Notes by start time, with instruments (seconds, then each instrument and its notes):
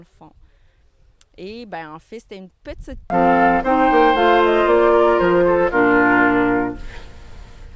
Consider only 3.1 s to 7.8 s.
3.10 bassoon F3, clarinet C4, oboe A4, flute F5
3.63 bassoon C4, clarinet D#4, oboe C5, flute G5
3.91 bassoon A#3
4.14 bassoon A3, clarinet F4, flute F5
4.44 flute D#5
4.66 bassoon A#3, flute D5
4.92 oboe A#4
5.18 bassoon F3, flute C5
5.46 oboe A4
5.70 bassoon A#2, clarinet D4, oboe F4, flute A#4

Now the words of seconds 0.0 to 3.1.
fond. Et ben en fait, c'était une petite